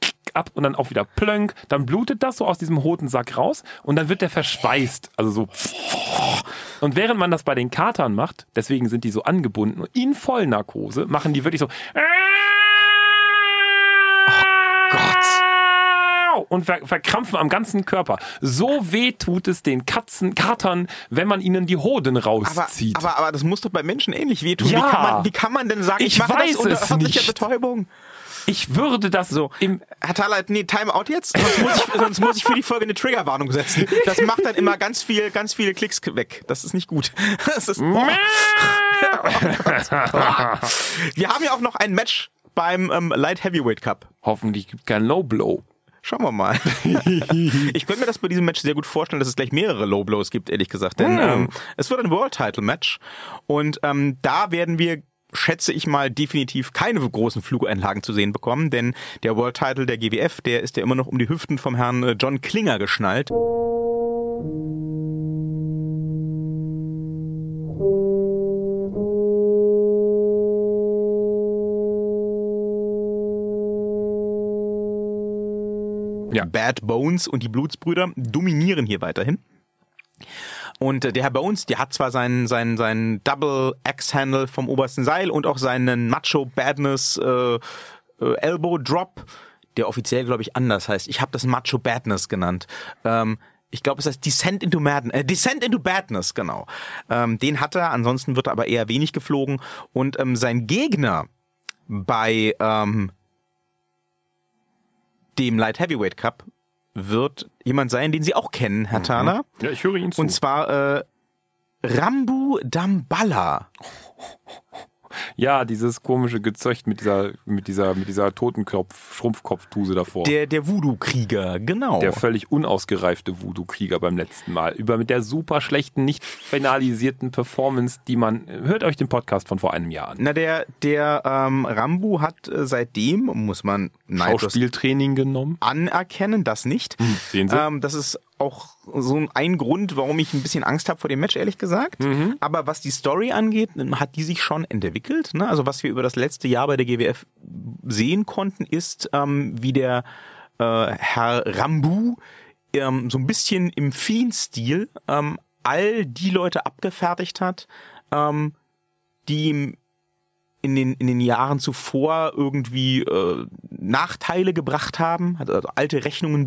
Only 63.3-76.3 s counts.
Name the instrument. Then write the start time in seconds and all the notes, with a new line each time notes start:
tuba
63.30 A#3
64.40 D#3
67.79 G3
68.94 G#3